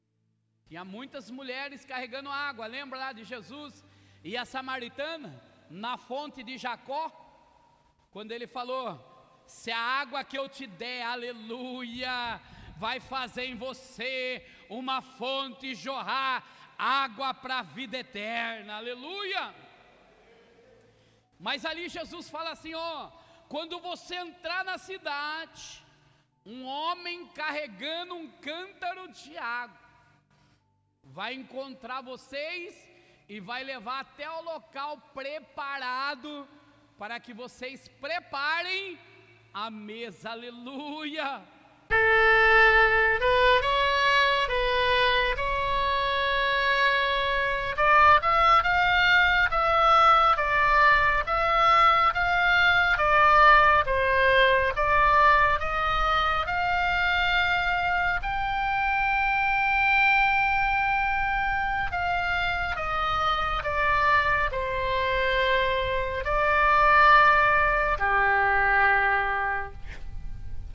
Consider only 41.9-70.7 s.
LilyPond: \new Staff \with { instrumentName = "oboe" } { \time 4/4 \tempo 4 = 69 a'4. b'8 cis''4 b'4 | cis''2~ cis''8. d''8 e''8 f''16~ | f''8. e''4 d''4 e''4 f''16~ | f''8. d''4 c''4 d''4 dis''16~ |
dis''8. f''2 g''4~ g''16~ | g''2. f''4 | dis''4 d''4 c''2 | d''2 g'2 | }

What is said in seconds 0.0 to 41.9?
Tinha muitas mulheres carregando água, lembra lá de Jesus e a samaritana na fonte de Jacó? Quando ele falou: Se a água que eu te der, aleluia, vai fazer em você uma fonte jorrar água para a vida eterna, aleluia. Mas ali Jesus fala assim: ó, quando você entrar na cidade, um homem carregando um cântaro de água vai encontrar vocês e vai levar até o local preparado para que vocês preparem a mesa, aleluia.